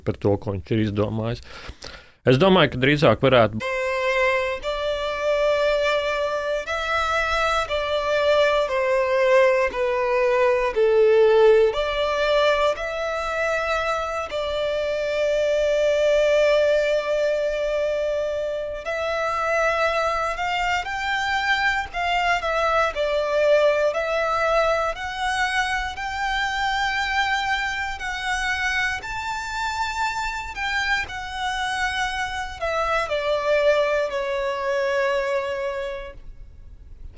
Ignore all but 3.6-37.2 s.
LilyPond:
\new Staff \with { instrumentName = "violin" } { \time 4/4 \tempo 4 = 59 c''4 d''2 e''4 | d''4 c''4 b'4 a'4 | d''4 e''4. d''4.~ | d''2. e''4~ |
e''8 f''8 g''4 f''8 e''8 d''4 | e''4 fis''4 g''2 | fis''4 a''4. g''8 fis''4~ | fis''8 e''8 d''4 cis''2 | }